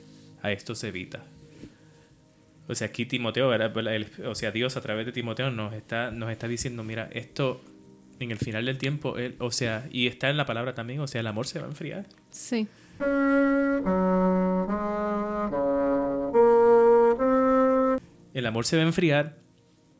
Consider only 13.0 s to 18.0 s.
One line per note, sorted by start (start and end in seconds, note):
13.00 13.81 C#4
13.84 14.66 F#3
14.66 15.50 G#3
15.50 16.32 C#3
16.32 17.15 A#3
17.17 17.98 C4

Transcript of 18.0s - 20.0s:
El amor se va a enfriar.